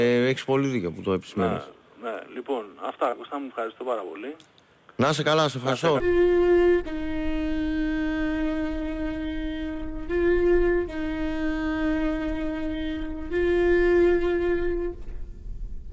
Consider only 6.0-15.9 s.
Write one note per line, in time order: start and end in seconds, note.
6.00 6.81 F4
6.85 10.08 D#4
10.08 10.87 F4
10.87 13.30 D#4
13.30 14.92 F4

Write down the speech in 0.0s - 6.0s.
ε, έχεις πολύ δίκιο που το επισημαίνεις. Ναι, ναι, λοιπόν, αυτά. Κώστα μου ευχαριστώ πάρα πολύ. Να είσαι καλά, σε ευχαριστώ.